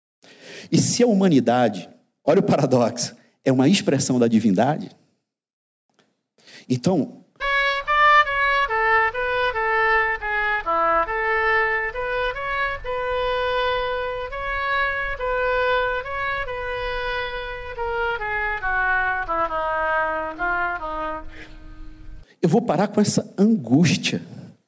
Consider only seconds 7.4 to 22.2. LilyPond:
\new Staff \with { instrumentName = "oboe" } { \time 4/4 \tempo 4 = 139 cis''4 d''4 cis''4 a'4 | b'4 a'4. gis'4 e'8~ | e'8 a'2 b'4 cis''8~ | cis''8 b'2.~ b'8 |
cis''2 b'2 | cis''4 b'2. | ais'4 gis'4 fis'4. e'8 | dis'2 f'4 dis'4 | }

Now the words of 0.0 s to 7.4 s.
e se a humanidade, olha o paradoxo, é uma expressão da divindade, então